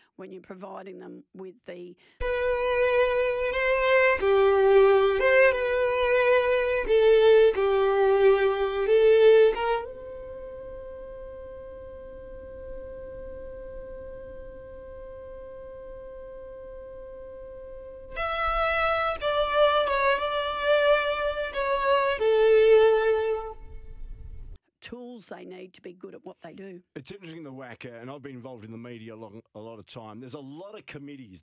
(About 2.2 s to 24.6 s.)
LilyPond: \new Staff \with { instrumentName = "violin" } { \time 4/4 \tempo 4 = 90 b'2 c''4 g'4~ | g'8 c''8 b'2 a'4 | g'2 a'4 ais'8 c''8~ | c''1~ |
c''1~ | c''1 | e''4. d''4 cis''8 d''4~ | d''4 cis''4 a'2 | }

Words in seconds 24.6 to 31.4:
tools they need to be good at what they do. It's interesting, the WACA, and I've been involved in the media a, long, a lot of time. There's a lot of committees.